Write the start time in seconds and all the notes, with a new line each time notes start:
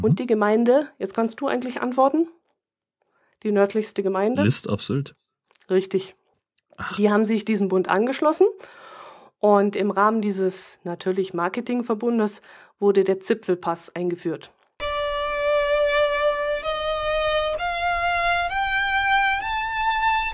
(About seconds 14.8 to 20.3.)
14.80 D5
16.63 D#5
17.59 F5
18.49 G5
19.41 A5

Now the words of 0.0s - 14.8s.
und die Gemeinde, jetzt kannst du eigentlich antworten, die nördlichste Gemeinde. List auf Sylt. Richtig. Ach. Die haben sich diesem Bund angeschlossen und im Rahmen dieses natürlich Marketingverbundes wurde der Zipfelpass eingeführt.